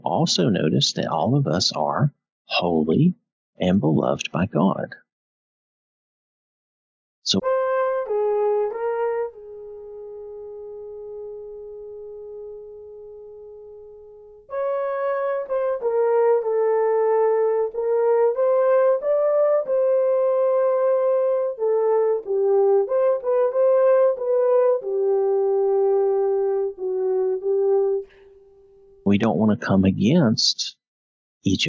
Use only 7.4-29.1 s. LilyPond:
\new Staff \with { instrumentName = "horn" } { \time 4/4 \tempo 4 = 93 c''4 gis'4 ais'4 gis'4~ | gis'1~ | gis'2. cis''4~ | cis''8 c''8 ais'4 a'2 |
ais'4 c''4 d''4 c''4~ | c''2 a'4 g'4 | c''8 b'8 c''4 b'4 g'4~ | g'2 fis'4 g'4 | }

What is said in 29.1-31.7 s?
we don't want to come against each